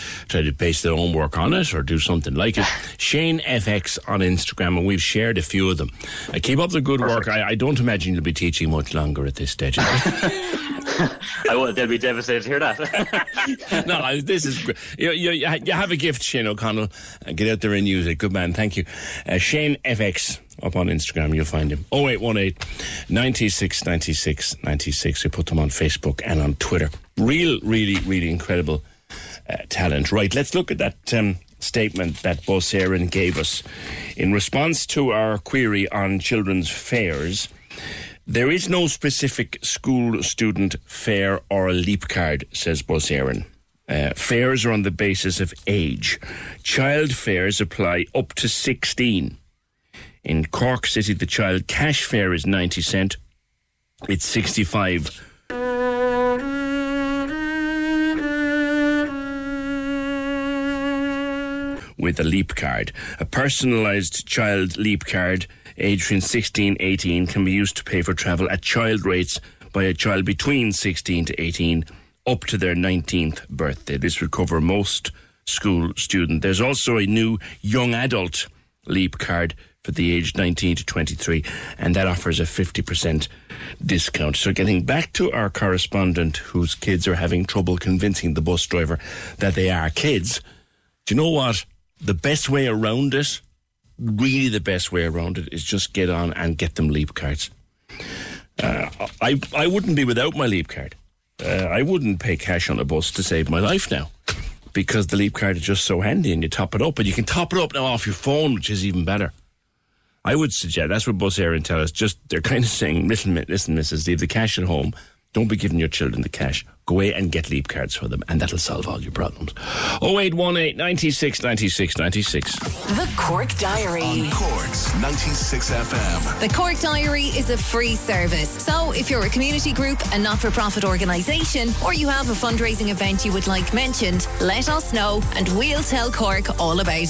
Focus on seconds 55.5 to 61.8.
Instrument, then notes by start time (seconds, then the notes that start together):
cello
55.50 B3
56.40 C#4
57.28 D#4
58.19 D4
59.07 C#4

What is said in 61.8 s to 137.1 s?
with a leap card. A personalised child leap card, aged between 16 18, can be used to pay for travel at child rates by a child between 16 to 18 up to their 19th birthday. This would cover most school students. There's also a new young adult leap card for the age 19 to 23, and that offers a 50% discount. So, getting back to our correspondent whose kids are having trouble convincing the bus driver that they are kids, do you know what? The best way around it, really the best way around it, is just get on and get them leap cards. Uh, I, I wouldn't be without my leap card. Uh, I wouldn't pay cash on a bus to save my life now because the leap card is just so handy and you top it up. And you can top it up now off your phone, which is even better. I would suggest that's what Bus Éireann tell us. Just they're kind of saying, listen, listen, Mrs. Leave the cash at home. Don't be giving your children the cash. Go away and get leap cards for them, and that'll solve all your problems. 0818 96 96 96. The Cork Diary. On Cork's 96 FM. The Cork Diary is a free service. So if you're a community group, a not for profit organisation, or you have a fundraising event you would like mentioned, let us know and we'll tell Cork all about